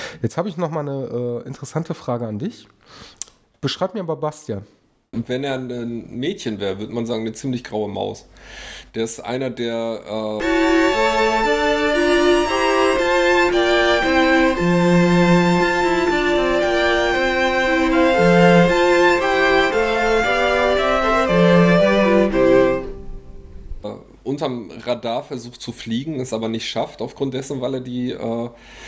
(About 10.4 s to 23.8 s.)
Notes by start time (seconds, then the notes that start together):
10.40 E4 F#4 C#5 A5
10.93 A3 A4
11.44 D4 D5
11.94 F4 A#5
12.45 E4 G4 C5
12.96 F4 A5
13.51 A#3 D5 G5
14.01 C4 E4 C5
14.55 F3 F4 A5
15.60 F4
15.83 E4
16.10 D4 D5
16.36 C4
16.60 A#3 G5
17.12 C4 C5
17.67 E4
17.91 F5
18.13 F3 A4
18.67 F4 A5
19.19 E4 G4 G5
19.70 A3 A4 F5
20.23 B3 G4 D5
20.77 C4 E5
21.02 A4 C5
21.13 A#4
21.26 F3 A4 D5
21.78 G3 G4 B4
22.05 F4
22.30 C3 E4 G4 C5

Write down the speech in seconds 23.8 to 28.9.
äh, unterm Radar versucht zu fliegen, es aber nicht schafft, aufgrund dessen, weil er die äh,